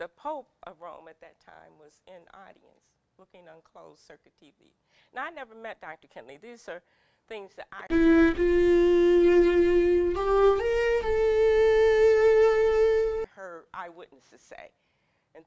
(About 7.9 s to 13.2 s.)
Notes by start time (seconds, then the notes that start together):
7.90 E4
8.36 F4
10.15 G4
10.59 A#4
11.03 A4